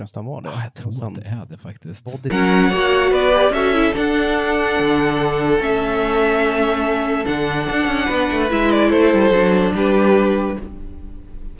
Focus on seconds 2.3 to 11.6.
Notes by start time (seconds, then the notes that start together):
2.30 F#3 C#4 A#4 F#5
2.69 A#3 F#4 C#5
3.10 B3 B4 D5
3.32 G4
3.50 C#4 F#4 A4 E5
3.74 E4
3.92 D4 F#5
4.79 D3
5.59 A3 C#4 E5
7.25 D3 D4 F#5
7.69 D4
7.87 C#4
8.05 B3 B4
8.31 A3
8.49 G#3 E4 E5
8.71 D5
8.89 A3 A4 C5
9.13 G3
9.30 F#3 D4
9.74 G3 G4 B4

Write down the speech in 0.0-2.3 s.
nästan vara det. Ja, jag tror sen att det är det faktiskt. Body